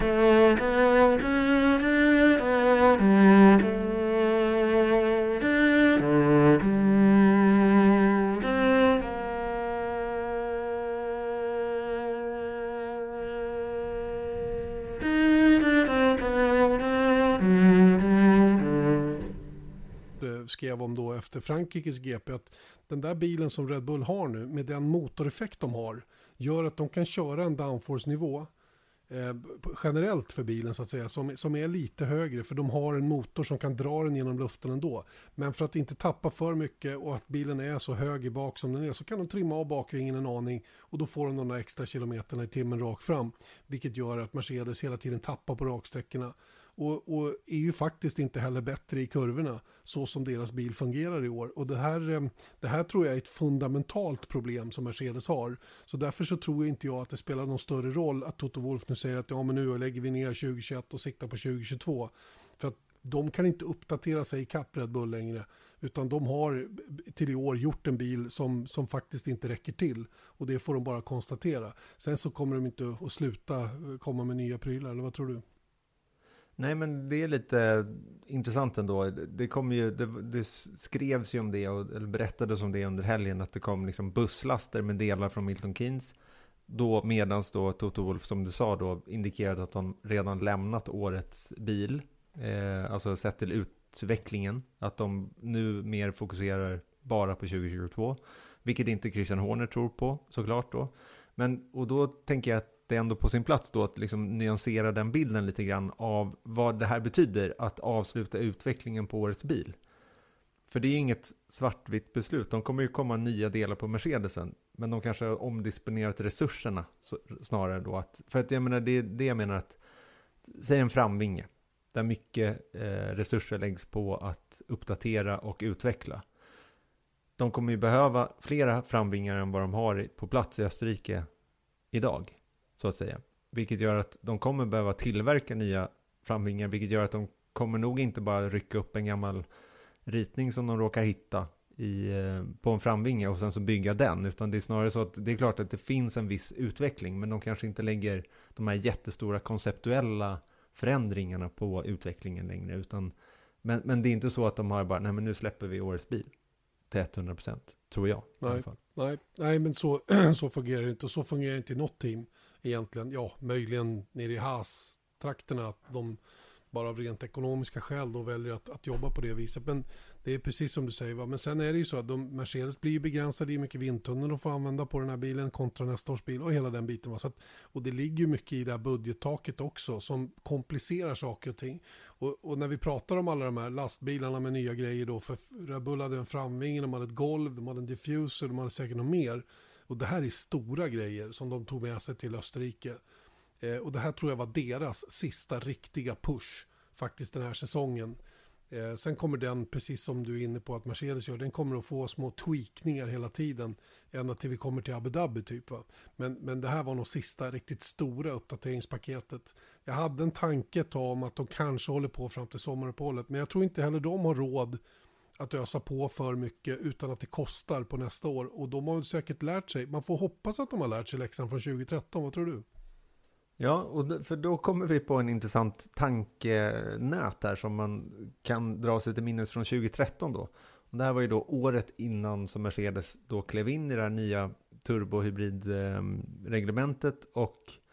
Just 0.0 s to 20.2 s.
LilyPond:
\new Staff \with { instrumentName = "cello" } { \time 4/4 \tempo 4 = 100 a4 b4 cis'4 d'4 | b4 g4 a2~ | a4 d'4 d4 g4~ | g2 c'4 ais4~ |
ais1~ | ais1~ | ais4 dis'4 d'8 c'8 b4 | c'4 fis4 g4 d4 | }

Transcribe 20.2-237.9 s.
eh, skrev om då efter Frankrikes GP. Att den där bilen som Red Bull har nu med den motoreffekt de har gör att de kan köra en downforce-nivå eh, generellt för bilen så att säga som, som är lite högre för de har en motor som kan dra den genom luften ändå. Men för att inte tappa för mycket och att bilen är så hög i bak som den är så kan de trimma av bakvingen en aning och då får de de där extra kilometerna i timmen rakt fram. Vilket gör att Mercedes hela tiden tappar på raksträckorna. Och, och, är ju faktiskt inte heller bättre i kurvorna så som deras bil fungerar i år. Och det här, eh, det här tror jag är ett fundamentalt problem som Mercedes har. Så därför så tror jag inte jag att det spelar någon större roll att Toto Wolf nu säger att ja men nu lägger vi ner 2021 och siktar på 2022. För att de kan inte uppdatera sig i kapp Red Bull längre. Utan de har till i år gjort en bil som, som faktiskt inte räcker till. Och det får de bara konstatera. Sen så kommer de inte att sluta eh, komma med nya prylar, eller vad tror du? Nej, men det är lite intressant ändå. Det, kom ju, det, det skrevs ju om det, och, eller berättades om det under helgen, att det kom liksom busslaster med delar från Milton Keynes. Då medans då Toto Wolf, som du sa, då indikerade att de redan lämnat årets bil. Eh, alltså sett till utvecklingen. Att de nu mer fokuserar bara på 2022. Vilket inte Christian Horner tror på, såklart då. Men, och då tänker jag att det är ändå på sin plats då att liksom nyansera den bilden lite grann av vad det här betyder att avsluta utvecklingen på årets bil. För det är inget svartvitt beslut. De kommer ju komma nya delar på Mercedesen. Men de kanske har omdisponerat resurserna snarare då. Att, för att jag menar, det är det jag menar att, säg en framvinge. Där mycket eh, resurser läggs på att uppdatera och utveckla. De kommer ju behöva flera framvingar än vad de har på plats i Österrike idag så att säga. Vilket gör att de kommer behöva tillverka nya framvingar, vilket gör att de kommer nog inte bara rycka upp en gammal ritning som de råkar hitta i, eh, på en framvinge och sen så bygga den, utan det är snarare så att det är klart att det finns en viss utveckling, men de kanske inte lägger de här jättestora konceptuella förändringarna på utvecklingen längre, utan men, men det är inte så att de har bara, nej men nu släpper vi årets bil till 100 procent, tror jag. Nej, nej, nej, men så, så fungerar det inte och så fungerar det inte i något team egentligen, ja, möjligen nere i Haas-trakterna, att de bara av rent ekonomiska skäl då väljer att, att jobba på det viset. Men det är precis som du säger. Va? Men sen är det ju så att de, Mercedes blir ju begränsade i hur mycket vindtunnel de får använda på den här bilen kontra nästa års bil och hela den biten. Va? Så att, och det ligger ju mycket i det här budgettaket också som komplicerar saker och ting. Och, och, när vi pratar om alla de här lastbilarna med nya grejer då, för Red Bull hade en framvinge, de hade ett golv, de hade en diffuser, de hade säkert något mer. Och det här är stora grejer som de tog med sig till Österrike. Eh, och det här tror jag var deras sista riktiga push faktiskt den här säsongen. Eh, sen kommer den, precis som du är inne på att Mercedes gör, den kommer att få små tweakningar hela tiden. Ända till vi kommer till Abu Dhabi typ. Va? Men, men det här var nog sista riktigt stora uppdateringspaketet. Jag hade en tanke ett tag om att de kanske håller på fram till sommaruppehållet. Men jag tror inte heller de har råd att ösa på för mycket utan att det kostar på nästa år. Och de har säkert lärt sig. Man får hoppas att de har lärt sig läxan från 2013. Vad tror du? Ja, och för då kommer vi på en intressant tankenät här som man kan dra sig till minnes från 2013 då. Och det här var ju då året innan som Mercedes då klev in i det här nya turbohybridreglementet och